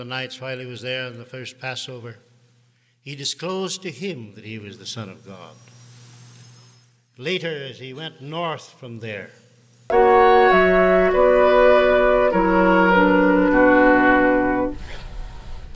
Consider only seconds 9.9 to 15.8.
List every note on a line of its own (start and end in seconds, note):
9.90 10.50 A#3
9.90 12.30 F#4
9.90 11.11 C#5
9.90 10.51 F#5
10.51 11.11 F#3
10.51 11.11 E5
11.12 12.33 B3
11.12 12.31 B4
11.12 12.32 D5
12.30 13.49 F#3
12.30 12.90 E4
12.30 13.51 A#4
12.30 12.90 C#5
12.90 14.75 D4
12.90 14.70 B4
13.49 14.69 B2
13.49 14.72 F#4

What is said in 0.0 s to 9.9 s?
nights while he was there in the first Passover, he disclosed to him that he was the Son of God. Later, as he went north from there,